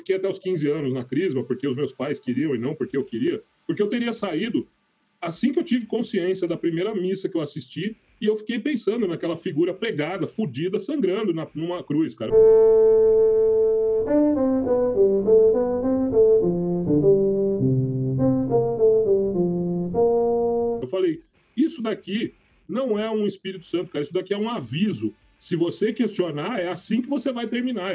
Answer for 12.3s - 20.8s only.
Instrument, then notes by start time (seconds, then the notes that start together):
tuba
12.30 A3
14.06 D4
14.35 C4
14.66 B3
14.94 G3
15.25 A3
15.53 B3
15.82 C4
16.12 A3
16.41 F3
16.86 D3
17.01 G3
17.59 C3
18.18 C4
18.50 A#3
18.77 A3
19.05 G3
19.33 F3
19.94 A#3